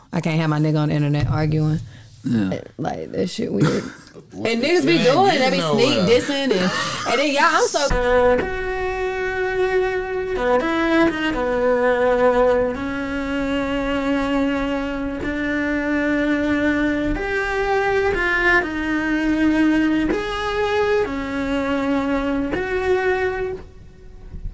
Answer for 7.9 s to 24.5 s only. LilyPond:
\new Staff \with { instrumentName = "cello" } { \time 4/4 \tempo 4 = 123 b4 fis'2.~ | fis'4 b8 e'4 dis'8 b4~ | b2 cis'2~ | cis'2. d'4~ |
d'2. g'4~ | g'4 f'4 dis'2~ | dis'4 gis'2 cis'4~ | cis'2 fis'2 | }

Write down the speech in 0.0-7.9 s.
I can't have my nigga on the internet arguing. Yeah. Like that shit weird. And niggas be doing, you they be sneak dissing, and, and then y'all, I'm so